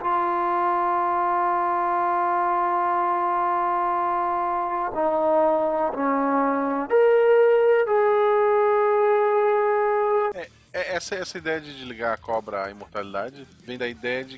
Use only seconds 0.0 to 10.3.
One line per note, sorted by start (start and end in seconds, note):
0.00 4.92 F4
4.94 5.92 D#4
5.93 6.89 C#4
6.89 7.86 A#4
7.86 10.32 G#4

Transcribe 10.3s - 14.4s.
É, é, essa, essa ideia de ligar a cobra à imortalidade vem da ideia de